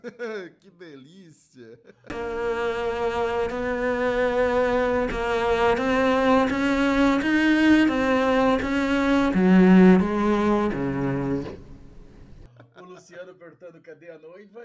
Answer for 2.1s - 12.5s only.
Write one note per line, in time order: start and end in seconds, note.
2.10 3.50 A#3
3.50 5.08 B3
5.10 5.77 A#3
5.77 6.48 C4
6.50 7.20 C#4
7.21 7.88 D#4
7.88 8.58 C4
8.61 9.32 C#4
9.34 10.00 F#3
10.00 10.70 G#3
10.73 11.44 C#3